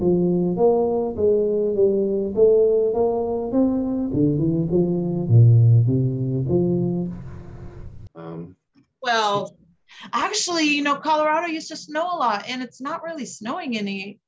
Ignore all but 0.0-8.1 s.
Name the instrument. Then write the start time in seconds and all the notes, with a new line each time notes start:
tuba
0.00 F3
0.56 A#3
1.16 G#3
1.75 G3
2.35 A3
2.93 A#3
3.51 C4
4.13 D3
4.38 E3
4.71 F3
5.28 A#2
5.86 C3
6.48 F3